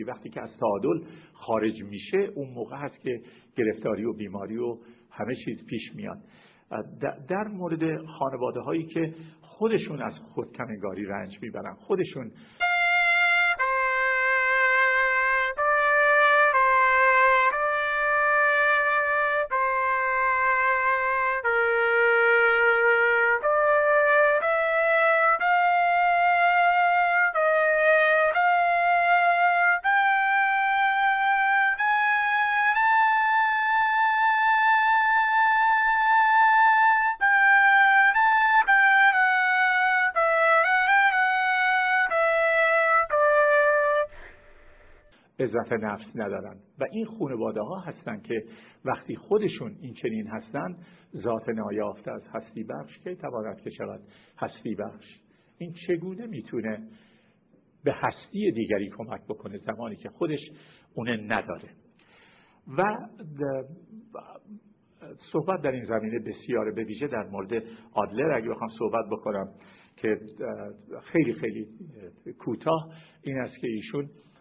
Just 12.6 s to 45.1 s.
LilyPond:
\new Staff \with { instrumentName = "trumpet" } { \time 4/4 \tempo 4 = 61 f''4 c''2 d''4 | c''4 d''2 c''4~ | c''4 ais'2 d''4 | e''4 f''2 dis''4 |
f''4. g''2 gis''8~ | gis''8 a''2.~ a''8~ | a''4 g''4 a''8 g''8 fis''4 | e''8 fis''16 g''16 fis''4 e''4 d''4 | }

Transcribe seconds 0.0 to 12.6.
وقتی که از تعادل خارج میشه اون موقع هست که گرفتاری و بیماری و همه چیز پیش میاد. در مورد خانواده هایی که خودشون از خودکنگاری رنج می‌برن خودشون